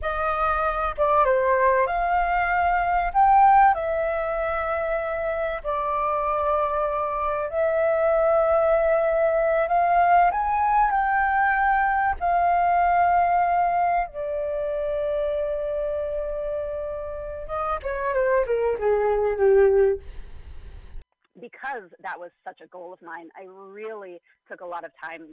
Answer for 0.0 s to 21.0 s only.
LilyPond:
\new Staff \with { instrumentName = "flute" } { \time 4/4 \tempo 4 = 96 dis''4. d''8 c''4 f''4~ | f''4 g''4 e''2~ | e''4 d''2. | e''2.~ e''8 f''8~ |
f''8 gis''4 g''2 f''8~ | f''2~ f''8 d''4.~ | d''1 | dis''8 cis''8 c''8 ais'8 gis'4 g'4 | }